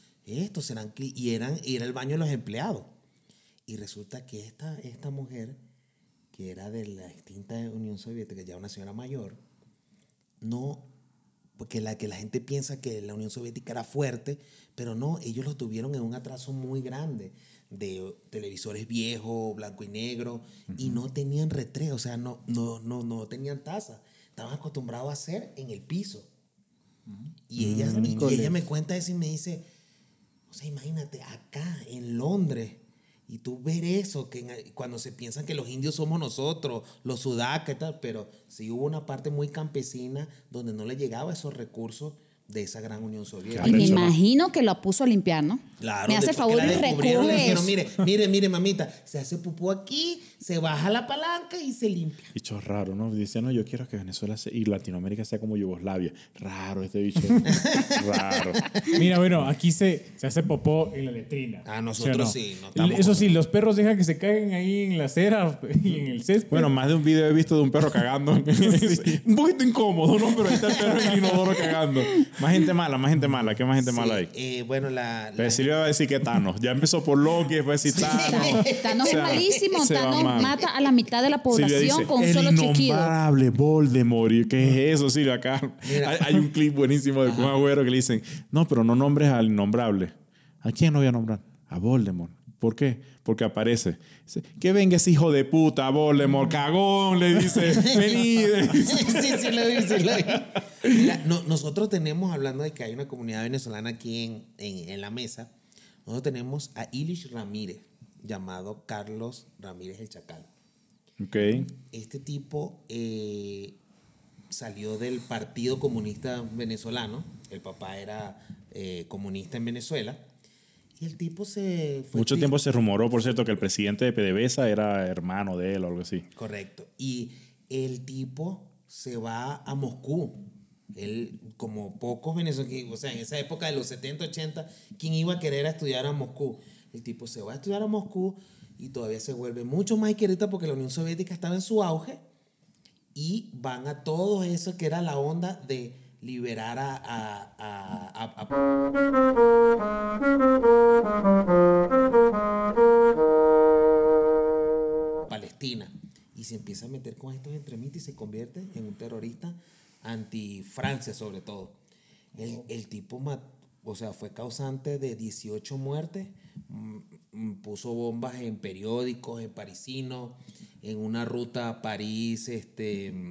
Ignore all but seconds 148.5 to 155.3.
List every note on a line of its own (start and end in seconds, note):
148.50 148.90 C#3
148.93 149.12 C#4
149.12 149.33 C4
149.34 149.77 A#3
149.78 150.19 G#3
150.19 150.38 C#4
150.38 150.59 C4
150.61 151.02 A#3
151.02 151.22 G#3
151.22 151.43 G3
151.46 151.88 F3
151.89 152.10 C4
152.11 152.31 A#3
152.31 152.73 G#3
152.74 153.14 A#3
153.14 155.25 D#3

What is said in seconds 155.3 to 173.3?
Palestina. Y se empieza a meter con estos extremistas y se convierte en un terrorista anti-Francia sobre todo. El, el tipo, ma- o sea, fue causante de 18 muertes, mm, mm, puso bombas en periódicos, en parisinos, en una ruta a París, este,